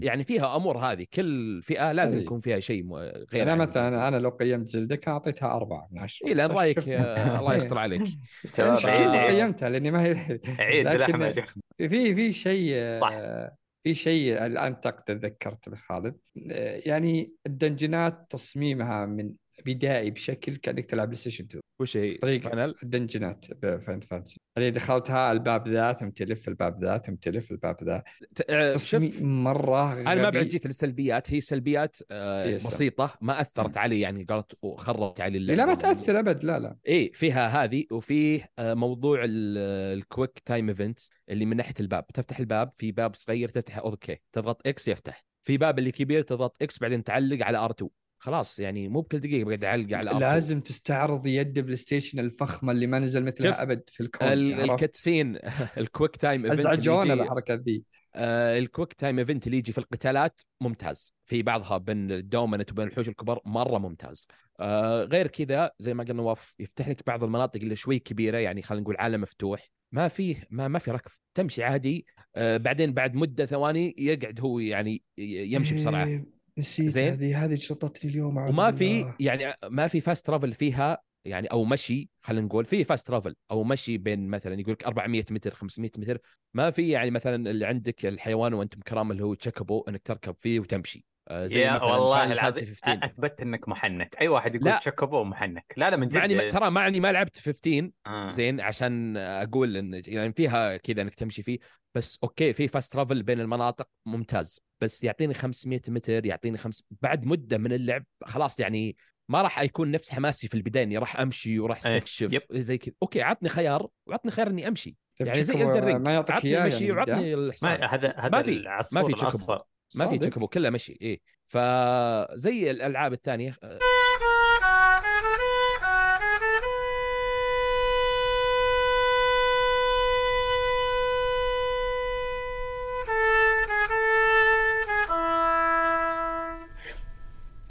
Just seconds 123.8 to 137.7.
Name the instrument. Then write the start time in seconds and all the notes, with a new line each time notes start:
oboe
123.80 B4
124.20 A#4
124.60 F#4
125.03 G#4
125.22 A4
125.38 B4
125.81 F#4
126.19 G#4
126.40 A4
126.61 B4
133.07 A4
133.68 G#4
133.88 A4
134.86 G#4
135.07 E4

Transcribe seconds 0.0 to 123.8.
يعني فيها أمور هذه كل فئة لازم هذه. يكون فيها شيء غير أنا عن- مثلا أنا لو قيمت Zelda كان أعطيتها أربعة من عشرة. اي لأن رأيك الله يستر عليك. قيمتها لأني ما هي عيد لحمة يا شيخ. في في شيء. آه، في شيء الآن تق- تذكرت خالد. يعني الدنجنات تصميمها من بدائي بشكل كأنك تلعب PlayStation 2 وش هي؟ طريقة Final الدنجنات ب Final Fantasy اللي دخلتها الباب ذا ثم تلف الباب ذا ثم تلف الباب ذا. آه، شوف تصميم مرة أنا ما بعد غبي. جيت للسلبيات هي سلبيات آه، إيه،. بسيطة ما أثرت علي يعني قالت خربت علي لا ما تأثر أبد لا لا. إيه فيها هذه وفيه آه، موضوع ال- ال quick time event اللي من ناحية الباب. تفتح الباب في باب صغير تفتح أوكي. تضغط X يفتح. في باب اللي كبير تضغط X بعدين تعلق على R2 خلاص يعني مو بكل دقيقة بقعد أعلق على R2 لازم تستعرض يد PlayStation الفخمة اللي ما نزل مثلها أبد في الكون ال- عرفت؟ ال cutscene ال quick time event أزعجونا الحركة ذي. آه، ال quick time event اللي يجي في القتالات ممتاز. في بعضها بين ال Dominant وبين الوحوش الكبار مرة ممتاز. آه، غير كذا زي ما قال نواف يفتح لك بعض المناطق اللي شوي كبيرة يعني خلينا نقول عالم مفتوح. ما فيه ما ما في ركض. تمشي عادي. آه، بعدين بعد مدة ثواني يقعد هو يعني يمشي بسرعة. إيه، نسيت زين. هذه هذه شطتني اليوم وما في. يعني ما في fast travel فيها يعني أو مشي خلينا نقول في fast travel أو مشي بين مثلا يقول لك 400 متر 500 متر ما في يعني مثلا اللي عندك الحيوان وانت مكرم اللي هو Chocobo إنك تركب فيه وتمشي آه، زي يا والله العظيم Fantasy 15 أثبت إنك محنك أي واحد يقول لا. تشكبو محنك لا لا من جد معني ما ترى معني ما لعبت 15 آه. زين عشان أقول إن يعني فيها كذا إنك تمشي فيه بس أوكي في فاست ترافل بين المناطق ممتاز بس يعطيني 500 متر يعطيني خمس بعد مدة من اللعب خلاص يعني ما راح يكون نفس حماسي في البداية إني راح أمشي وراح إيه، أستكشف يب. زي كذا أوكي عطني خيار وعطني خيار إني أمشي طيب يعني زي Ring. ما يعطيك إياه مشي يعني وعطني؟ الحصان ما هذا هذا ما في- العصفور ما في تشكبو. الأصفر ما في؟ Chocobo كلها مشي إيه فزي الألعاب الثانية